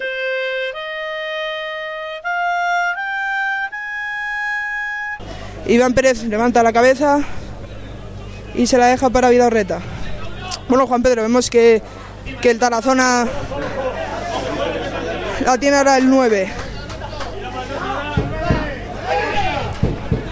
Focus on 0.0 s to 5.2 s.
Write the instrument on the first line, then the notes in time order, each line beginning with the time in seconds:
clarinet
0.00 C5
0.73 D#5
2.23 F5
2.95 G5
3.70 G#5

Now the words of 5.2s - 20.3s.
Iván Pérez levanta la cabeza y se la deja para Vidaurreta. Bueno, Juan Pedro, vemos que, que el Tarazona la tiene ahora el 9.